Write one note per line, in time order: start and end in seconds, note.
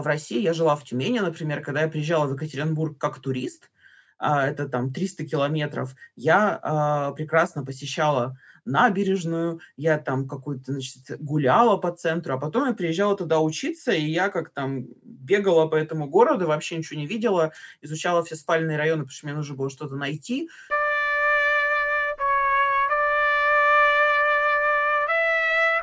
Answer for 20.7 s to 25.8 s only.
20.70 22.16 D5
22.18 22.89 C#5
22.89 25.07 D5
25.07 25.81 E5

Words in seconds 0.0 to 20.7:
России. Я жила в Тюмени, например, когда я приезжала в Екатеринбург как турист, э, это там 300 километров, я э, прекрасно посещала набережную, я там какую-то, значит, гуляла по центру, а потом я приезжала туда учиться, и я как там бегала по этому городу, вообще ничего не видела, изучала все спальные районы, потому что мне нужно было что-то найти,